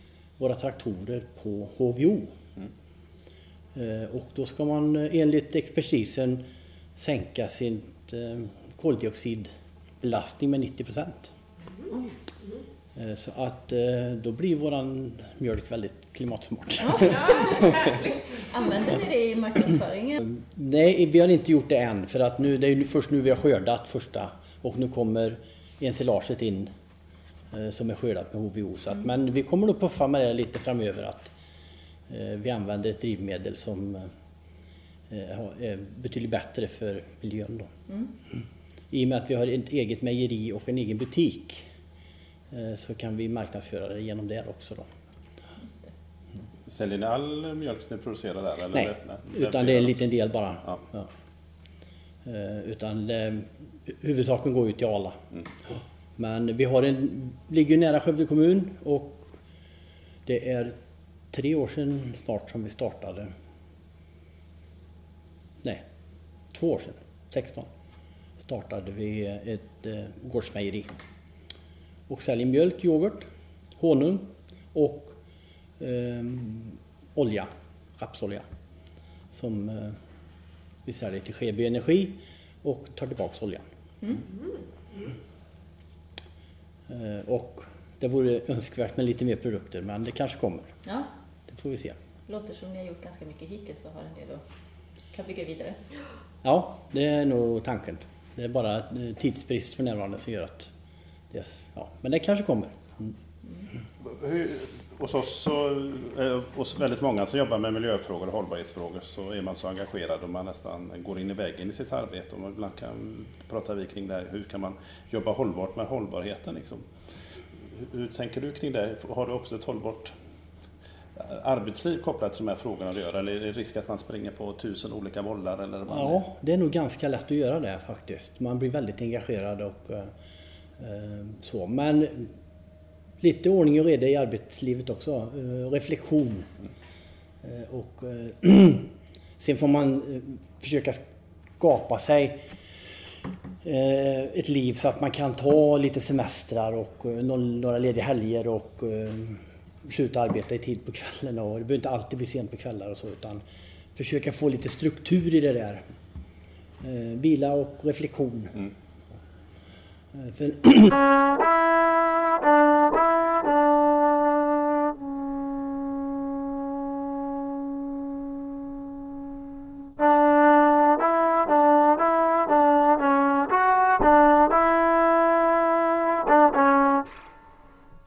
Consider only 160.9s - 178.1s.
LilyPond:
\new Staff \with { instrumentName = "trombone" } { \time 4/4 \tempo 4 = 119 cis'4 e'2 d'4 | e'4 d'2. | cis'1~ | cis'1~ |
cis'2 d'2 | e'4 d'4 e'4 d'4 | cis'4 fis'4 d'4 e'4~ | e'2~ e'8 d'8 cis'4 | }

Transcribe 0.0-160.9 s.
våra traktorer på HVO. Mm. Eh, och då ska man eh, enligt expertisen sänka sin eh, koldioxidbelastning med 90 procent. Mm. Så att då blir våran mjölk väldigt klimatsmart. Ja, Använder ni det i marknadsföringen? Nej, vi har inte gjort det än för att nu, det är först nu vi har skördat första och nu kommer ensilaget in som är skördat med HVO. Så att, mm. Men vi kommer nog puffa med det lite framöver att eh, vi använder ett drivmedel som eh, är betydligt bättre för miljön. Då. Mm. I och med att vi har ett eget mejeri och en egen butik så kan vi marknadsföra det genom det också. Då. Mm. Säljer ni all mjölk ni producerar där? Eller? Nej, Nej utan det är en liten del bara. Ja. Ja. Utan huvudsaken går ut till Arla. Mm. Men vi har en, ligger nära Skövde kommun och det är tre år sedan snart som vi startade. Nej, två år sedan 16 startade vi ett eh, gårdsmejeri. Och säljer mjölk, yoghurt, honung och eh, olja, rapsolja. Som eh, vi säljer till Skeby Energi och tar tillbaks oljan. Mm. Mm och det vore önskvärt med lite mer produkter men det kanske kommer. Ja. Det får vi se. Låter som ni har gjort ganska mycket hittills och har en del att kan bygga vidare. Ja, det är nog tanken. Det är bara eh, tidsbrist för närvarande som gör att det, ja, men det kanske kommer. Mm. Hur, hos oss, så, eh, hos väldigt många som jobbar med miljöfrågor och hållbarhetsfrågor så är man så engagerad och man nästan går in i väggen i sitt arbete. Och ibland kan, pratar vi kring det här, hur kan man jobba hållbart med hållbarheten? Liksom. Hur, hur tänker du kring det? Har du också ett hållbart arbetsliv kopplat till de här frågorna att göra? Eller är det risk att man springer på tusen olika bollar? Eller man... Ja, det är nog ganska lätt att göra det faktiskt. Man blir väldigt engagerad och eh, eh så. Men lite ordning och reda i arbetslivet också. Eh, reflektion. Eh, och eh, sen får man försöka skapa sig ett liv så att man kan ta lite semestrar och några lediga helger och sluta arbeta i tid på kvällen och det behöver inte alltid bli sent på kvällar och så utan försöka få lite struktur i det där. Vila och reflektion. Mm. Eh, för